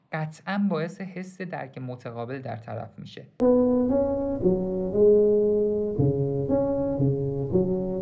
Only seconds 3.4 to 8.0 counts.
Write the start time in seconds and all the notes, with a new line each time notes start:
3.40 B3
3.88 C#4
4.43 F#3
4.92 G#3
5.98 C#3
6.48 C#4
6.98 C#3
7.52 F#3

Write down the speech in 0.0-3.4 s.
قطعا باعث حس درک متقابل در طرف میشه.